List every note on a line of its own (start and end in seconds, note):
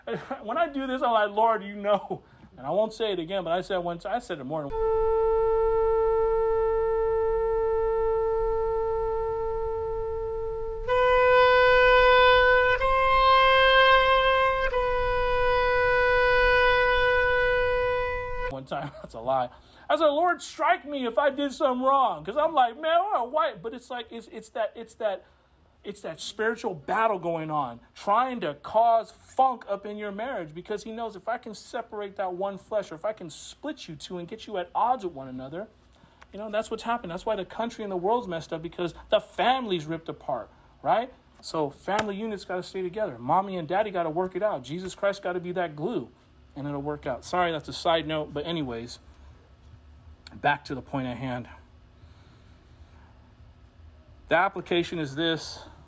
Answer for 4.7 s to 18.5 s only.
4.70 10.87 A4
10.87 12.77 B4
12.80 14.70 C5
14.71 18.51 B4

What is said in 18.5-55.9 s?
one time. That's a lie. I said, Lord, strike me if I did something wrong. Because I'm like, man, oh, white. But it's like, it's, it's that, it's that, it's that spiritual battle going on, trying to cause funk up in your marriage because he knows if I can separate that one flesh or if I can split you two and get you at odds with one another, you know, that's what's happened. That's why the country and the world's messed up because the family's ripped apart, right? So family units got to stay together. Mommy and daddy got to work it out. Jesus Christ got to be that glue and it'll work out. Sorry, that's a side note, but, anyways, back to the point at hand. The application is this.